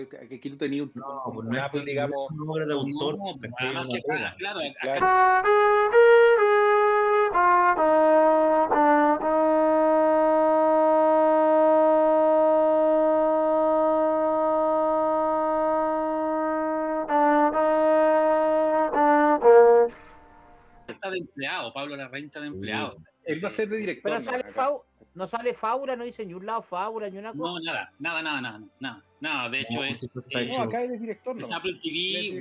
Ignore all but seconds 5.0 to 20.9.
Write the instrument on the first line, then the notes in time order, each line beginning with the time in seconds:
trombone
5.00 F#4
5.43 G#4
5.92 A#4
6.38 G#4
7.33 F4
7.76 D#4
8.73 D4
9.21 D#4
17.08 D4
17.52 D#4
18.94 D4
19.42 A#3